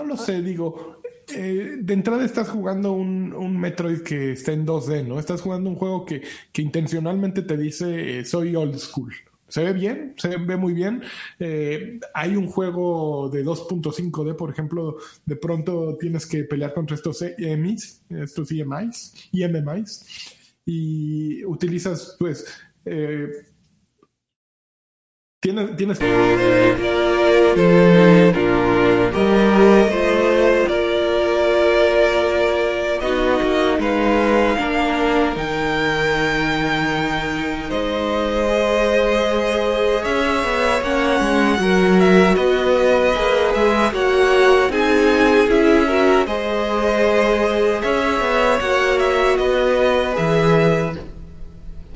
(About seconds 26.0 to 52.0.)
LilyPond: <<
  \new Staff \with { instrumentName = "violin" } { \time 4/4 \tempo 4 = 77 ais'8 c''8 d''4 c''4 ais'4 | dis''2 d''2~ | d''4 dis''4 f''2 | g''2. dis''4~ |
dis''2 e''4 fis''4~ | fis''8 e''8 dis''4. e''8 fis''4 | gis''4 e''4 dis''2 | e''4 fis''8 e''8 dis''4 e''4 | }
  \new Staff \with { instrumentName = "violin" } { \time 4/4 f'4 ais'4 a'4 f'4 | ais'4 c''4 ais'2~ | ais'4 fis'4 b'4 ais'4~ | ais'2. c''4~ |
c''2 cis''2 | ais'4 b'2 cis''4 | gis'4. ais'8 c''2 | cis''2 b'2 | }
  \new Staff \with { instrumentName = "viola" } { \time 4/4 d'8 dis'8 f'4. dis'8 d'4 | g'4 f'2.~ | f'4 dis'2 d'4 | dis'1 |
gis'2. cis'4 | fis'2 gis'4 fis'4 | dis'4 e'8 fis'8 gis'2~ | gis'4 fis'2 gis'4 | }
  \new Staff \with { instrumentName = "cello" } { \time 4/4 ais,4 ais4 f4 ais,4 | g4 a4 ais2~ | ais4 b8 ais8 gis4 ais4 | dis2. gis4~ |
gis2 cis'8 b8 ais8 gis8 | fis4 b4 ais8 gis8 ais4 | c'4 cis'4 gis2 | cis'8 b8 ais4 b4 e4 | }
>>